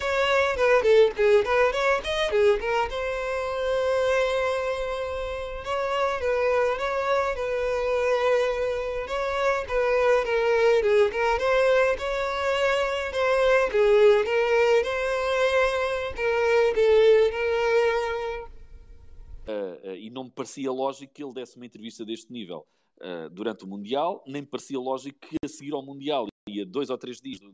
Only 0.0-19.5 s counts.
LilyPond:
\new Staff \with { instrumentName = "violin" } { \time 4/4 \tempo 4 = 104 cis''4 b'8 a'8 gis'8 b'8 cis''8 dis''8 | gis'8 ais'8 c''2.~ | c''4.~ c''16 cis''4 b'4 cis''16~ | cis''8. b'2. cis''16~ |
cis''8. b'4 ais'4 gis'8 ais'8 c''16~ | c''8. cis''2 c''4 gis'16~ | gis'8. ais'4 c''2~ c''16 | ais'4 a'4 ais'2 | }